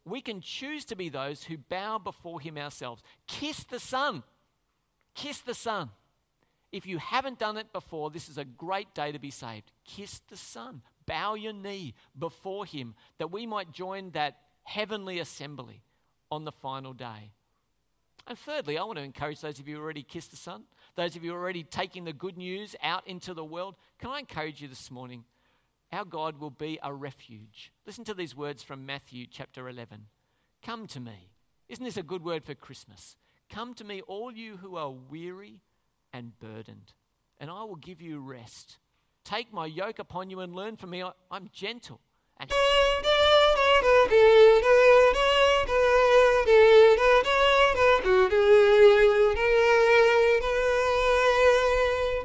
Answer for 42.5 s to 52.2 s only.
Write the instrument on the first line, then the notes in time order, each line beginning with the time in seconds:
violin
42.50 C#5
43.03 D5
43.55 C#5
43.82 B4
44.10 A4
44.62 B4
45.13 C#5
45.67 B4
46.45 A4
46.97 B4
47.24 C#5
47.75 B4
48.04 F#4
48.30 G#4
49.35 A#4
50.40 B4